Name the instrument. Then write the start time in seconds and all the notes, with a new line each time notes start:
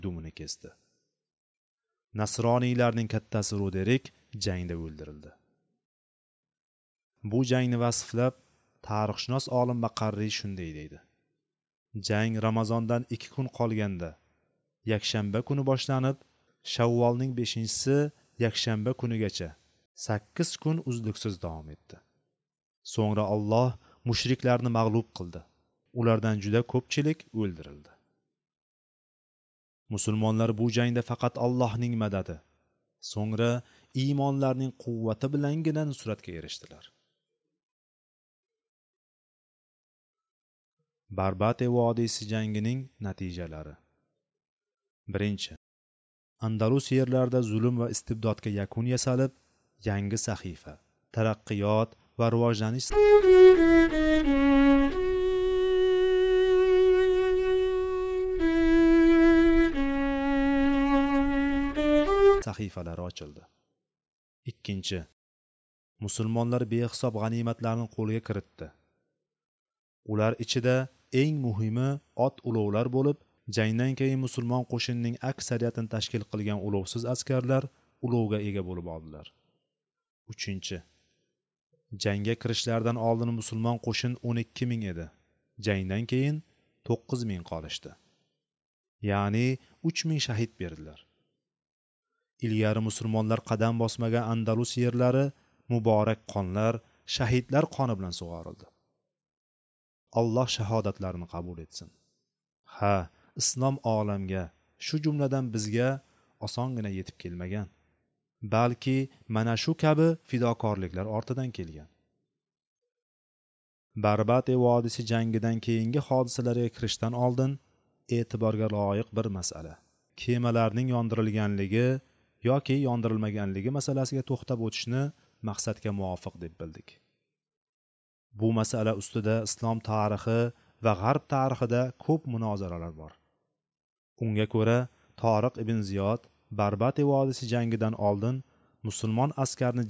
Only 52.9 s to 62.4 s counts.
viola
52.92 G#4
53.22 F#4
53.55 E4
53.90 D#4
54.24 C#4
54.91 F#4
58.39 E4
59.73 C#4
61.75 D4
62.05 G4